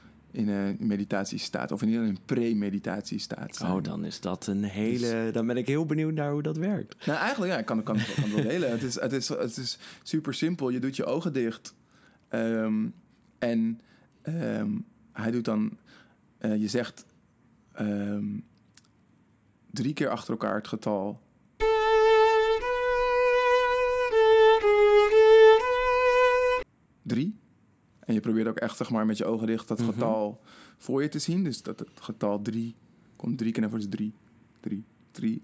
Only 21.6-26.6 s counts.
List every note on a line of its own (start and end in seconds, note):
21.60 22.60 A4
22.60 24.10 B4
24.10 24.60 A4
24.61 25.11 G#4
25.11 25.60 A4
25.60 26.60 B4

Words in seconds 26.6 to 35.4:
drie. En je probeert ook echt, zeg maar, met je ogen dicht dat Mhm. getal voor je te zien. Dus dat het getal drie komt drie keer naar voren. Dus drie, drie, drie.